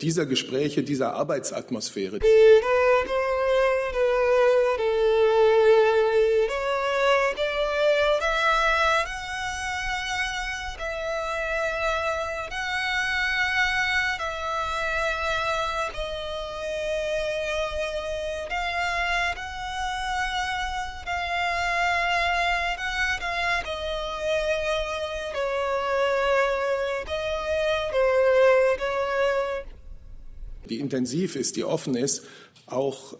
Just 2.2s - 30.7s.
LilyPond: \new Staff \with { instrumentName = "violin" } { \time 4/4 \tempo 4 = 70 a'8 b'8 c''4 b'4 a'4~ | a'4 cis''4 d''4 e''4 | fis''2 e''2 | fis''2 e''2 |
dis''2. f''4 | fis''2 f''2 | fis''8 f''8 dis''2 cis''4~ | cis''4 dis''4 c''4 cis''4 | }